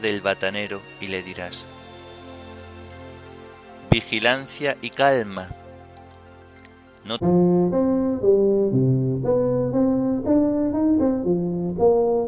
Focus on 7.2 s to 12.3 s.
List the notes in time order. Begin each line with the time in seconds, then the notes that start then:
7.21 F3
7.71 C4
8.21 G3
8.72 C3
9.24 B3
9.72 C4
10.25 D4
10.73 D#4
10.99 C4
11.24 F3
11.78 A#3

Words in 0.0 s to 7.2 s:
del batanero, y le dirás, Vigilancia y calma. No